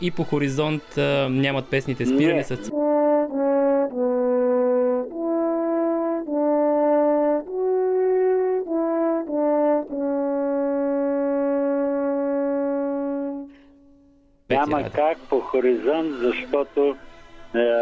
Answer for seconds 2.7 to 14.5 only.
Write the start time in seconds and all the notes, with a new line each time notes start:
2.70 D4
3.29 C#4
3.89 B3
5.10 E4
6.26 D4
7.46 F#4
8.66 E4
9.27 D4
9.89 C#4